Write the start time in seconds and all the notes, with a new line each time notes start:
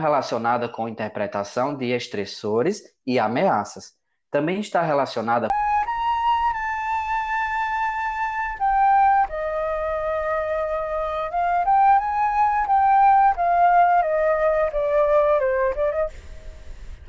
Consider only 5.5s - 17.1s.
5.50 G#5
5.85 A#5
6.53 A5
8.59 G5
9.29 D#5
11.30 F5
11.65 G5
11.98 G#5
12.67 G5
13.36 F5
14.02 D#5
14.72 D5
15.40 C5
15.75 D5
15.91 D#5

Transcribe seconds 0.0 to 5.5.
relacionada com interpretação de estressores e ameaças. Também está relacionada